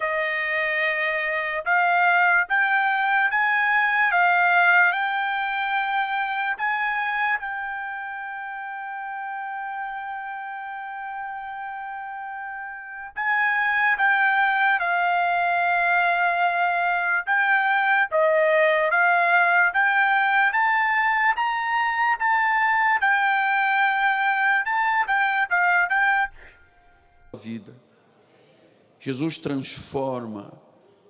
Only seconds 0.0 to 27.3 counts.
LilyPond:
\new Staff \with { instrumentName = "trumpet" } { \time 4/4 \tempo 4 = 73 dis''2 f''4 g''4 | gis''4 f''4 g''2 | gis''4 g''2.~ | g''1 |
gis''4 g''4 f''2~ | f''4 g''4 dis''4 f''4 | g''4 a''4 ais''4 a''4 | g''2 a''8 g''8 f''8 g''8 | }